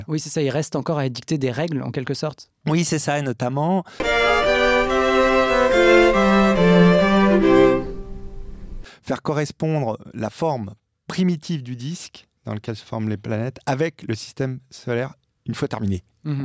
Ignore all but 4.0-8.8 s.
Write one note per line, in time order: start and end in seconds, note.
4.00 4.42 A#3
4.00 4.24 A#4
4.00 4.88 D5
4.00 4.45 F5
4.24 4.44 G#4
4.44 4.86 B3
4.44 5.71 G4
4.44 4.87 G5
4.86 5.49 C4
4.86 7.19 C5
4.86 5.71 E5
5.49 5.70 B3
5.71 6.13 A3
5.71 6.12 F4
5.71 6.13 F5
6.12 6.55 G3
6.12 6.54 G4
6.12 6.55 E5
6.55 6.99 F3
6.55 6.98 A4
6.55 7.40 D5
6.99 7.41 G3
6.99 7.31 G4
7.19 7.40 B4
7.31 7.39 F4
7.39 7.83 C3
7.39 7.81 E4
7.39 7.82 G4
7.39 7.84 C5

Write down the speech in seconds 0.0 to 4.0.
Oui, c'est ça. Il reste encore à édicter des règles, en quelque sorte. Oui, c'est ça, et notamment